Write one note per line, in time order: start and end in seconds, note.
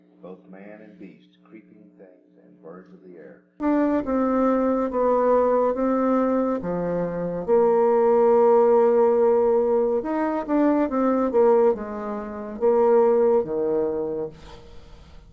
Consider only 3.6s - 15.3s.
3.60 4.03 D4
4.04 4.90 C4
4.90 5.74 B3
5.74 6.59 C4
6.61 7.45 F3
7.45 10.02 A#3
10.02 10.45 D#4
10.46 10.89 D4
10.89 11.31 C4
11.31 11.74 A#3
11.74 12.59 G#3
12.59 13.43 A#3
13.43 14.29 D#3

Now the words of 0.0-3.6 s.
both man and beast, creeping things and birds of the air,